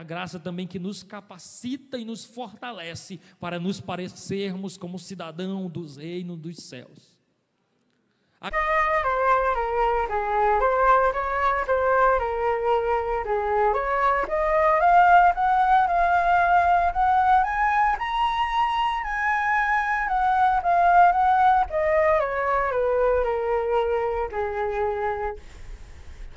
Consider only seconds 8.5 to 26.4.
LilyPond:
\new Staff \with { instrumentName = "flute" } { \time 4/4 \tempo 4 = 114 dis''4 c''4 ais'4 gis'4 | c''4 cis''4 c''4 ais'4~ | ais'4 gis'4 cis''4 dis''4 | f''4 fis''4 f''2 |
fis''4 gis''4 ais''2 | gis''2 fis''4 f''4 | fis''4 dis''4 cis''4 b'4 | ais'2 gis'2 | }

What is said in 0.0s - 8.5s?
graça também que nos capacita e nos fortalece para nos parecermos como cidadão dos reinos dos céus. A